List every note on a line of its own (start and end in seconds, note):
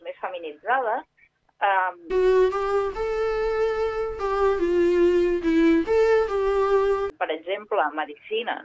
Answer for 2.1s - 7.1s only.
2.10 2.51 F#4
2.51 2.93 G4
2.95 4.19 A4
4.19 4.58 G4
4.58 5.42 F4
5.42 5.84 E4
5.87 6.28 A4
6.28 7.10 G4